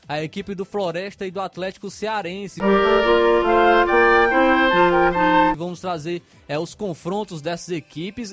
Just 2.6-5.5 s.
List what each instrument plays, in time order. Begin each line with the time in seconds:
2.60 bassoon G3, clarinet G4, oboe A#4, flute D5
2.83 bassoon A3
3.03 bassoon A#3, clarinet F4
3.41 bassoon A3, flute F5
3.48 oboe C5
3.86 bassoon A#3, oboe D5, flute G5
4.29 bassoon C4, clarinet E4, oboe C5
4.69 bassoon F3, clarinet F4, flute A5
4.91 oboe A#4, flute G5
5.11 clarinet D#4, oboe C5, flute A5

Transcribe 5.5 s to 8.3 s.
Vamos trazer é, os confrontos dessas equipes.